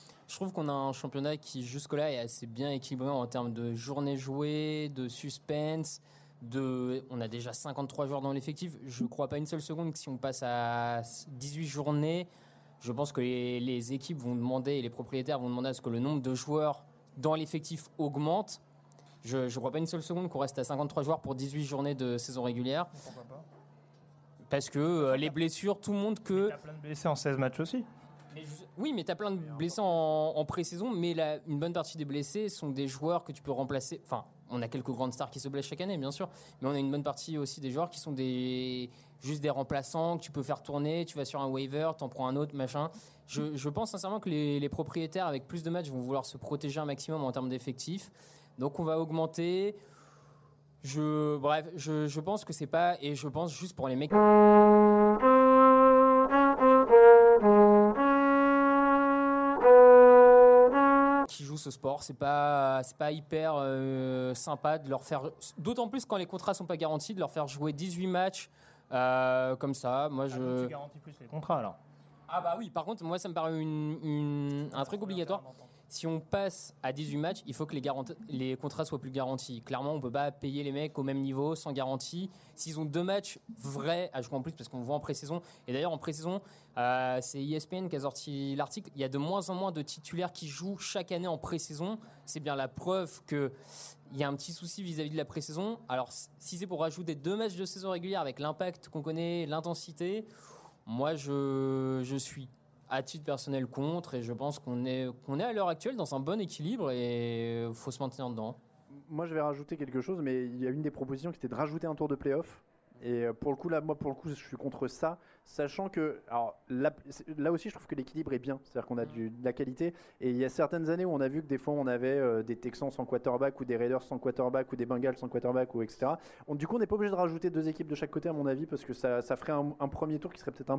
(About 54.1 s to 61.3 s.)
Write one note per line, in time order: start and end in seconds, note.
54.11 55.20 G#3
55.20 56.29 C4
56.29 56.56 C#4
56.59 56.86 C4
56.88 57.40 A#3
57.40 57.95 G#3
57.95 59.60 C#4
59.62 60.71 B3
60.71 61.26 C#4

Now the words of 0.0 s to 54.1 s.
je trouve qu'on a un championnat qui, jusque-là, est assez bien équilibré en termes de journées jouées, de suspense. De, on a déjà 53 joueurs dans l'effectif. Je ne crois pas une seule seconde que si on passe à 18 journées, je pense que les, les équipes vont demander et les propriétaires vont demander à ce que le nombre de joueurs dans l'effectif augmente. Je ne crois pas une seule seconde qu'on reste à 53 joueurs pour 18 journées de saison régulière. Pourquoi pas Parce que euh, les blessures, tout montre que. T'as plein de blessés en 16 matchs aussi. Mais je- Oui, mais tu as plein de blessés en, en pré-saison, mais la- une bonne partie des blessés sont des joueurs que tu peux remplacer. Enfin, on a quelques grandes stars qui se blessent chaque année, bien sûr, mais on a une bonne partie aussi des joueurs qui sont des juste des remplaçants que tu peux faire tourner. Tu vas sur un waiver, t'en prends un autre, machin. Je, pense sincèrement que les, propriétaires avec plus de matchs vont vouloir se protéger un maximum en termes d'effectifs. Donc on va augmenter. Je, bref, je, je pense que c'est pas et je pense juste pour les mecs